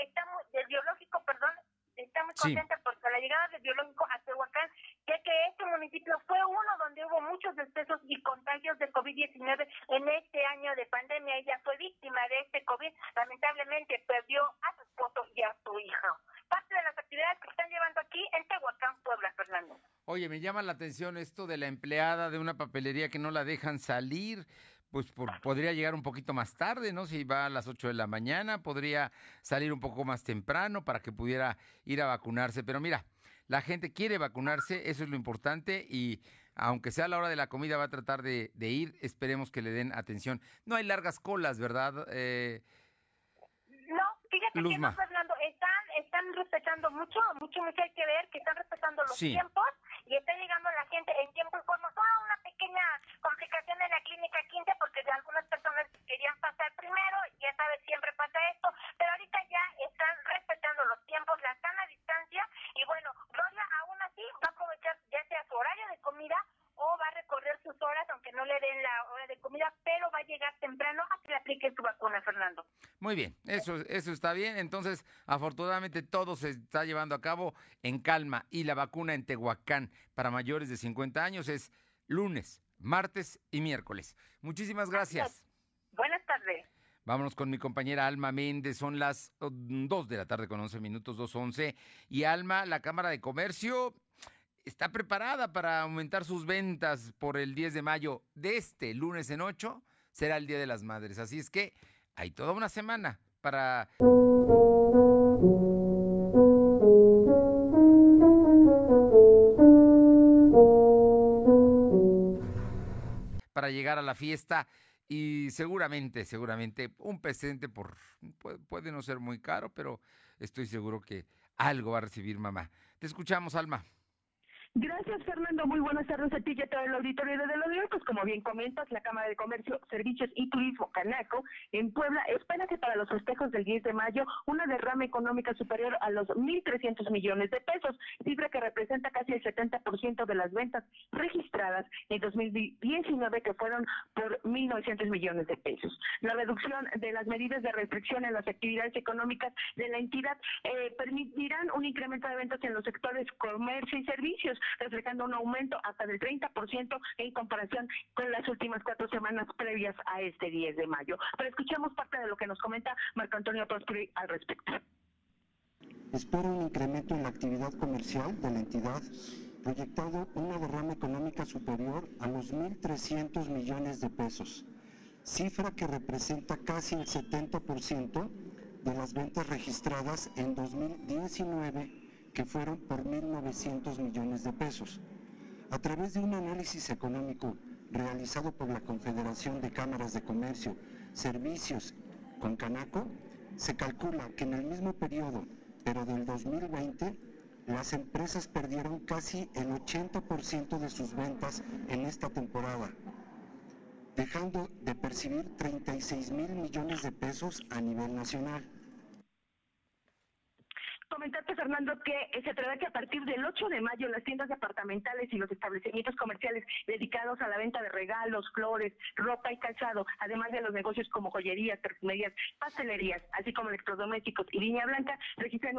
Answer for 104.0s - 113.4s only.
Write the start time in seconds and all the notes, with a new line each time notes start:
104.00 B3
104.48 A#3
104.92 B3
105.41 F#3
106.33 B3
106.80 G#3
107.26 C#4
107.72 D#4
108.21 E4
108.43 D#4
108.64 C#4
108.88 B3
109.10 A3
109.58 D4
110.52 A#3
111.45 B3
111.90 F#3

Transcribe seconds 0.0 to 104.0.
está del biológico, perdón, está muy contenta porque la llegada del biológico a Tehuacán, ya que este municipio fue uno donde hubo muchos decesos y contagios de COVID-19 en este año de pandemia. Ella fue víctima de este COVID, lamentablemente perdió a su esposo y a su hijo. Parte de las actividades que están llevando aquí en Tehuacán, Puebla, Fernando. Oye, me llama la atención esto de la empleada de una papelería que no la dejan salir pues podría llegar un poquito más tarde, ¿no? Si va a las 8 de la mañana, podría salir un poco más temprano para que pudiera ir a vacunarse. Pero mira, la gente quiere vacunarse, eso es lo importante y aunque sea a la hora de la comida va a tratar de, ir, esperemos que le den atención. No hay largas colas, ¿verdad? Eh, no, fíjate que no, Fernando, están, están respetando mucho, mucho, mucho hay que ver que están respetando los tiempos y está llegando la gente en tiempo y forma. Toda una pequeña complicación en la clínica 15 porque de algunas personas querían pasar primero, ya sabes, siempre pasa esto, pero ahorita ya están respetando los tiempos, la sana distancia y bueno, Gloria aún así va a aprovechar ya sea su horario de comida o va a recorrer sus horas, aunque no le den la hora de comida, pero va a llegar temprano a que le aplique su vacuna, Fernando. Muy bien, eso, eso está bien. Entonces, afortunadamente todo se está llevando a cabo en calma y la vacuna en Tehuacán para mayores de 50 años es lunes, martes y miércoles. Muchísimas gracias. Buenas tardes. Vámonos con mi compañera Alma Méndez. Son las 2 de la tarde con 11 minutos, 2.11. Y Alma, la Cámara de Comercio está preparada para aumentar sus ventas por el 10 de mayo de este lunes en 8, será el Día de las Madres. Así es que hay toda una semana para,